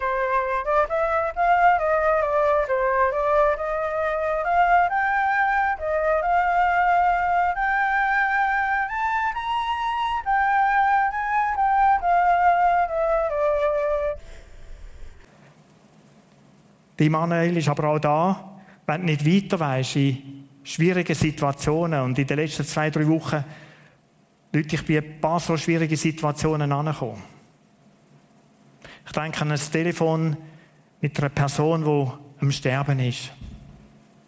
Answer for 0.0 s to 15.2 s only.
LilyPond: \new Staff \with { instrumentName = "flute" } { \time 4/4 \tempo 4 = 135 c''4. d''8 e''4 f''4 | dis''4 d''4 c''4 d''4 | dis''2 f''4 g''4~ | g''4 dis''4 f''2~ |
f''4 g''2. | a''4 ais''2 g''4~ | g''4 gis''4 g''4 f''4~ | f''4 e''4 d''2 | }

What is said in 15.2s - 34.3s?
Immanuel ist aber auch da, wenn du nicht weiter weißt, in schwierigen Situationen. Und in den letzten zwei, drei Wochen, Leute, ich bin ein paar so schwierige Situationen angekommen. Ich denke an ein Telefon mit einer Person, die am Sterben ist.